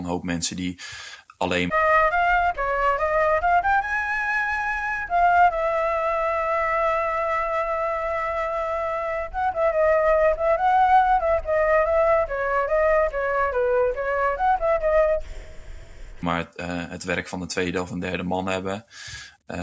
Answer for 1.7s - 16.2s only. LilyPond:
\new Staff \with { instrumentName = "flute" } { \time 4/4 \tempo 4 = 142 dis''4 f''4 cis''4 dis''4 | f''8 g''8 gis''2. | f''4 e''2.~ | e''1~ |
e''2 fis''8 e''8 dis''4~ | dis''8 e''8 fis''4. e''8 dis''4 | e''4 cis''4 dis''4 cis''4 | b'4 cis''4 fis''8 e''8 dis''4 | }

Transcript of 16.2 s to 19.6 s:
maar uh, het werk van de tweede of een derde man hebben. Um,